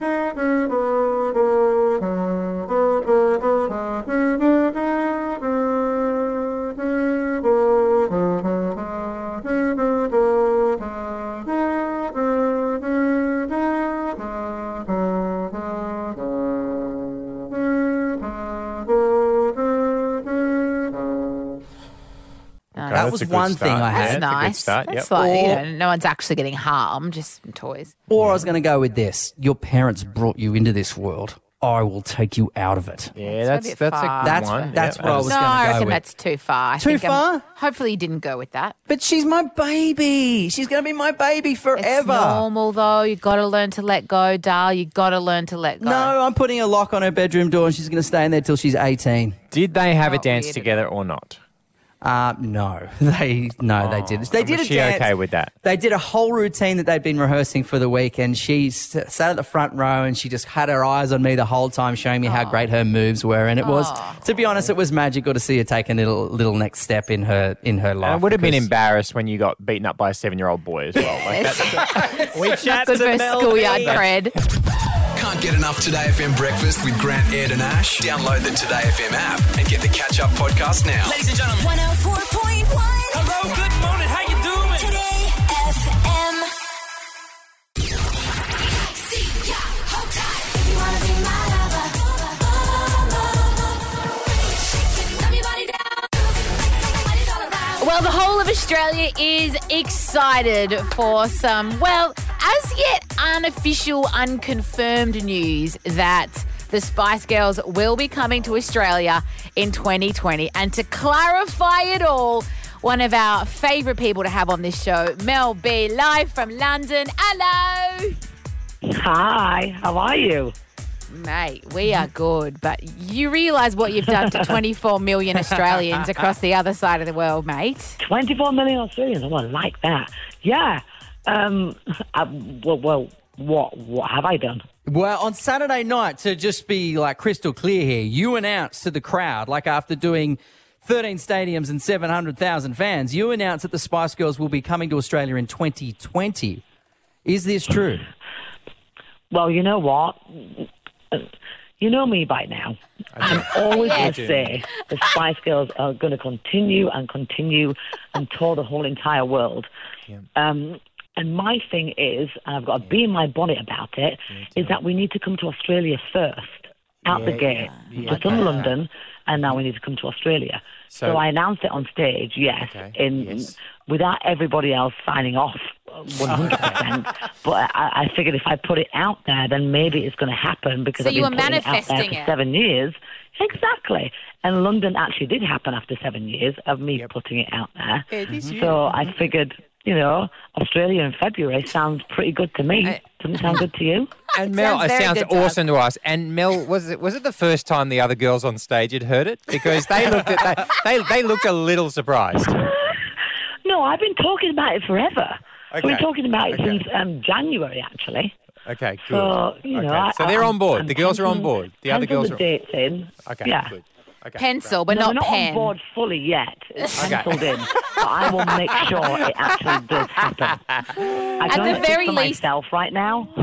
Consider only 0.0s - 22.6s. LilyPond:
\new Staff \with { instrumentName = "bassoon" } { \time 4/4 \tempo 4 = 89 dis'8 cis'8 b4 ais4 fis4 | b8 ais8 b8 gis8 cis'8 d'8 dis'4 | c'2 cis'4 ais4 | f8 fis8 gis4 cis'8 c'8 ais4 |
gis4 dis'4 c'4 cis'4 | dis'4 gis4 fis4 gis4 | cis2 cis'4 gis4 | ais4 c'4 cis'4 cis4 | }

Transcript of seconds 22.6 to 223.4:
No, that was one start. thing I had. That's that's a good nice. start, That's yep. like, you know, no one's actually getting harmed, just some toys. Or I was going to go with this: Your parents brought you into this world. I will take you out of it. Yeah, That's that's bit that's a far. good That's- one. that's Yeah, what I was No, gonna I go reckon with. that's too far. I Too think, far? hopefully you didn't go with that. But she's my baby. She's going to be my baby It's forever. normal though. You got to learn to let go, Dal. You got to learn to let go. No, I'm putting a lock on her bedroom door and she's going to stay in there till she's 18. Did they have a oh, dance together or not? Uh, no, they no, they didn't. They did was a she dance. okay with that? They did a whole routine that they'd been rehearsing for the week, and she s- sat at the front row and she just had her eyes on me the whole time, showing me how great her moves were. And it was, to be honest, it was magical to see her take a little little next step in her in her life. And I would have been embarrassed when you got beaten up by a seven-year-old boy as well. Like that's, We chat good to for schoolyard B. cred. Can't get enough Today FM breakfast with Grant, Ed, and Ash? Download the Today FM app and get the catch up podcast now. Ladies and gentlemen. 104.1 Hello, good morning. How you doing? Today FM. See ya, hold tight. If you wanna be my lover. Shake your body down. Body's all around. Well, the whole of Australia is excited for some, well, as yet unofficial, unconfirmed news that the Spice Girls will be coming to Australia in 2020. And to clarify it all, one of our favourite people to have on this show, Mel B, live from London. Hello. Hi, how are you? Mate, we are good, but you realise what you've done to 24 million Australians across the other side of the world, mate. 24 million Australians. Oh, I like that. Yeah. Um. I, well, well, what what have I done? Well, on Saturday night, to just be like crystal clear here, you announced to the crowd, like after doing 13 stadiums and 700,000 fans, you announced that the Spice Girls will be coming to Australia in 2020. Is this true? Well, you know what? You know me by now. I'm always going to say the Spice Girls are going to continue and continue and tour the whole entire world. Um, and my thing is, and I've got to be in my bonnet about it, is that we need to come to Australia first, out the gate. yeah. Just done London, and now we need to come to Australia. So, So- I announced it on stage, yes, in without everybody else signing off, one hundred percent. But I, I figured if I put it out there, then maybe it's going to happen because So I've you been were putting it out there for it. seven years. Exactly. And London actually did happen after seven years of me putting it out there. Yeah, this year. so I figured, you know, Australia in February sounds pretty good to me. Doesn't sound good to you? And Mel, it sounds awesome to us. And Mel, was it was it the first time the other girls on stage had heard it? Because they looked at they they, they looked a little surprised. No, I've been talking about it forever. I've been talking about it Okay. since um, January, actually. Okay, good. So, you know, okay. I- so they're I'm- on board. I'm the girls are on board. The other girls the are dates in. Okay, Yeah. good. Okay. Pencil, but no, not we're not pen. on board fully yet. It's Okay. penciled in. But I will make sure it actually does happen. I At the very for least- myself right now.